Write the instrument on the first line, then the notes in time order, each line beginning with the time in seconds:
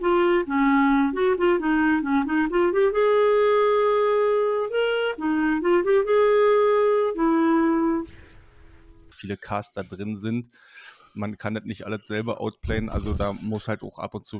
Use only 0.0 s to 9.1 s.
clarinet
0.00 F4
0.46 C#4
1.13 F#4
1.37 F4
1.59 D#4
2.02 C#4
2.24 D#4
2.50 F4
2.72 G4
2.91 G#4
4.70 A#4
5.18 D#4
5.61 F4
5.84 G4
6.04 G#4
7.15 E4